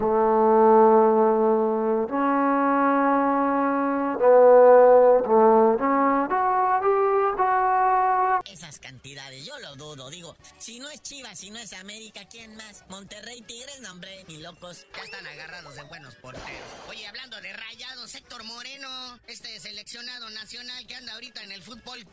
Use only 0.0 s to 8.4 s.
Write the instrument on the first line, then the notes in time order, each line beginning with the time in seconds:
trombone
0.00 A3
2.08 C#4
4.18 B3
5.25 A3
5.78 C#4
6.29 F#4
6.81 G4
7.37 F#4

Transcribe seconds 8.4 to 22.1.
esas cantidades? Yo lo dudo, digo, si no es Chivas, si no es América, ¿quién más? Monterrey Tigres, no hombre, ni locos. Ya están agarrados de buenos porteros. Oye, hablando de rayados, Héctor Moreno, este seleccionado nacional que anda ahorita en el fútbol